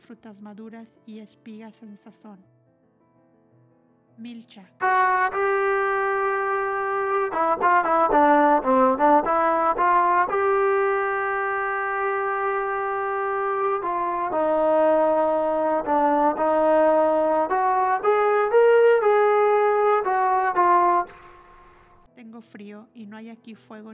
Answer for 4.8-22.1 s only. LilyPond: \new Staff \with { instrumentName = "trombone" } { \time 4/4 \tempo 4 = 118 fis'4 g'2.~ | g'4 e'8 f'8 e'8 d'4 c'8~ | c'16 d'8 e'4 f'4 g'4~ g'16~ | g'1~ |
g'4.~ g'16 f'4 dis'4~ dis'16~ | dis'4.~ dis'16 d'4 dis'4~ dis'16~ | dis'4 fis'4 gis'4 ais'4 | gis'2 fis'4 f'4 | }